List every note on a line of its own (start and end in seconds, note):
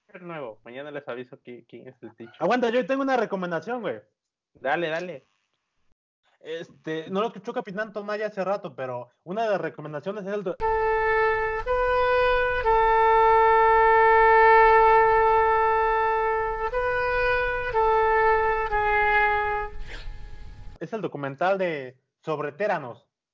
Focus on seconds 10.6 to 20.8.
10.60 11.62 A4
11.66 12.63 B4
12.63 16.70 A4
16.72 17.73 B4
17.73 18.70 A4
18.70 19.72 G#4